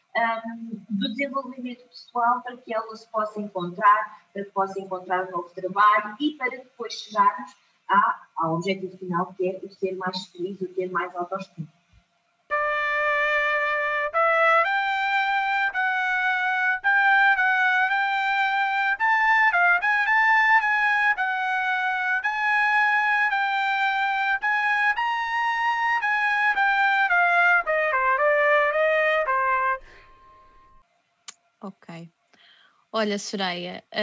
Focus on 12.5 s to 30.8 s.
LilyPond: \new Staff \with { instrumentName = "trumpet" } { \time 4/4 \tempo 4 = 111 d''2. e''4 | g''2 fis''2 | g''4 fis''4 g''2 | a''4 f''8 gis''8 a''4 gis''4 |
fis''2 gis''2 | g''2 gis''4 ais''4~ | ais''4 gis''4 g''4 f''4 | dis''8 c''8 d''4 dis''4 c''4 | }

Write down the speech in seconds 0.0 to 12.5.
um, do desenvolvimento pessoal para que ela se possa encontrar, para que possa encontrar um novo trabalho e para depois chegarmos ao objetivo final que é o ser mais feliz, o ter mais autoestima.